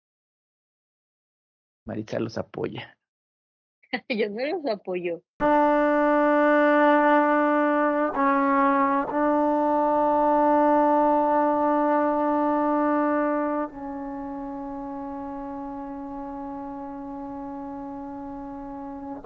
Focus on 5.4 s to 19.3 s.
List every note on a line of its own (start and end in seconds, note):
5.40 8.13 D4
8.15 9.07 C#4
9.10 13.68 D4
13.68 19.22 C#4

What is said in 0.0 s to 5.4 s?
Maritza los apoya. Yo no los apoyo.